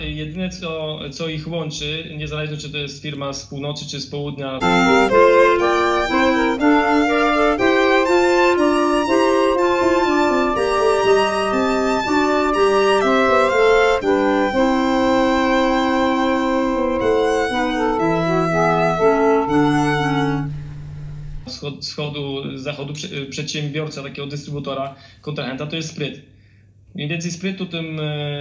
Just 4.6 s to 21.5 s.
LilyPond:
<<
  \new Staff \with { instrumentName = "violin" } { \time 4/4 \tempo 4 = 121 f''4 c''4 g''2 | f''2 g''4 a''4 | ais''2 a''2 | ais''2 a''2 |
ais''4 e''4 f''4 g''4~ | g''1~ | g''4 fis''2 e''4~ | e''2 fis''2 | }
  \new Staff \with { instrumentName = "saxophone" } { \time 4/4 a'8 ais'8 c''4 d''4 c''8 ais'8 | a'4 d''4 c''2 | d''4 c''2 d''4~ | d''4 dis''2 d''4~ |
d''4 c''2 b'4 | c''1~ | c''2 b'8 a'4 fis'8 | gis'4 a'2. | }
  \new Staff \with { instrumentName = "clarinet" } { \time 4/4 c'4 f'2 e'4 | d'4 ais'8 a'8 g'4 f'4~ | f'4 g'4 f'2 | g'2. fis'4 |
g'2 a'4 d'4 | e'1~ | e'2 dis'4 e'4 | b4 cis'4 d'4 cis'4 | }
  \new Staff \with { instrumentName = "tuba" } { \time 4/4 f8 g8 a4 ais4 c'4 | d'2 e'4 f'4 | d'4 e'4 f'8 e'8 d'8 c'8 | ais8 a8 g4 c'4 d'4 |
g4 c'8 b8 a4 g4 | c'1~ | c'8 b8 a4 b4 e4~ | e4 a4 d2 | }
>>